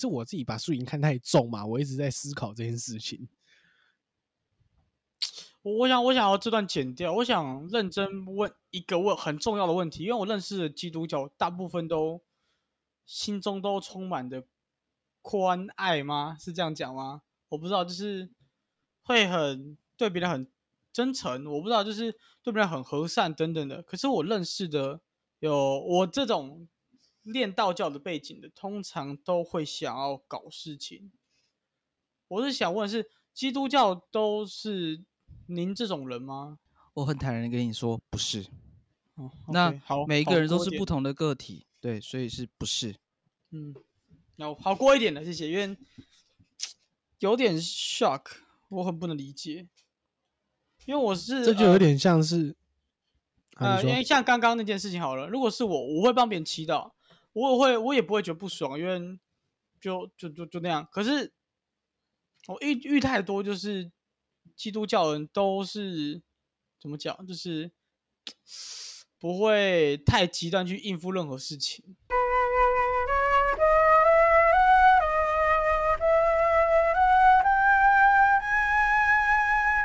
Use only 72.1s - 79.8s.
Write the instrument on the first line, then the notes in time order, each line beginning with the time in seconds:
flute
72.10 B4
73.06 C#5
73.58 D#5
74.04 E5
74.52 F#5
75.00 D#5
75.99 E5
76.93 F#5
77.43 G5
78.39 G#5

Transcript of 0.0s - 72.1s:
是我自己把输赢看太重嘛？我一直在思考这件事情。我我想我想要这段剪掉，我想认真问一个问很重要的问题，因为我认识的基督教大部分都心中都充满着宽爱吗？是这样讲吗？我不知道，就是会很对别人很真诚，我不知道，就是对别人很和善等等的。可是我认识的有我这种练道教的背景的，通常都会想要搞事情。我是想问的是，基督教都是您这种人吗？我很坦然的跟你说，不是。哦，那好，每一个人都是不同的个体，对，所以是不是？嗯，那好过一点的，谢谢，因为 有点 shock，我很不能理解，因为我是这就有点像是，啊、因为像刚刚那件事情好了，如果是我，我会帮别人祈祷，我也会，我也不会觉得不爽，因为就就就就那样。可是我遇遇太多，就是基督教人都是怎么讲，就是不会太极端去应付任何事情。